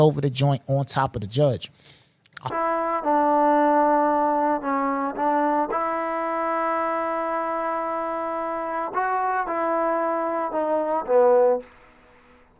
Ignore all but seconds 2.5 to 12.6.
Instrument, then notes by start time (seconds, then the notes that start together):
trombone
2.50 E4
3.03 D4
4.61 C#4
5.15 D4
5.70 E4
8.94 F#4
9.46 E4
10.51 D#4
11.06 B3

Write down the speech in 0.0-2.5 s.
over the joint on top of the judge. I